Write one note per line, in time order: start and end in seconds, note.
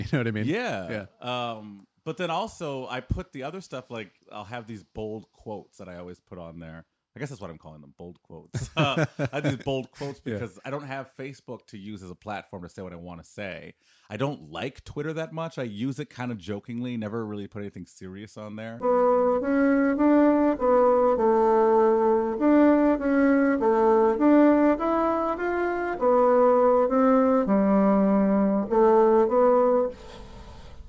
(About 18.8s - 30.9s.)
18.80 19.40 B3
19.40 19.96 C#4
19.96 20.56 D4
20.58 21.17 B3
21.17 22.37 A3
22.38 22.98 D4
22.98 23.58 C#4
23.59 24.17 A3
24.17 24.77 D4
24.78 25.37 E4
25.37 25.97 F4
25.99 26.88 B3
26.88 27.46 C4
27.46 28.66 G3
28.69 29.28 A3
29.28 29.88 B3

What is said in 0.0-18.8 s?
You know what I mean? yeah. Um, but then also I put the other stuff like I'll have these bold quotes that I always put on there. I guess that's what I'm calling them, bold quotes. Uh, I have these bold quotes Yeah. because I don't have Facebook to use as a platform to say what I want to say. I don't like Twitter that much. I use it kind of jokingly, never really put anything serious on there.